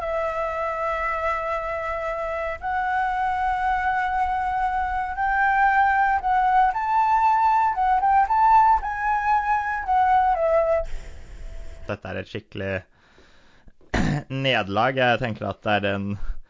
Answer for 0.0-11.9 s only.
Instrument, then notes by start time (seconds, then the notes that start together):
flute
0.00 E5
2.60 F#5
5.16 G5
6.20 F#5
6.73 A5
7.74 F#5
8.00 G5
8.28 A5
8.82 G#5
9.84 F#5
10.34 E5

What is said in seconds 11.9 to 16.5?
dette er et skikkelig nederlag. Jeg tenker at det er en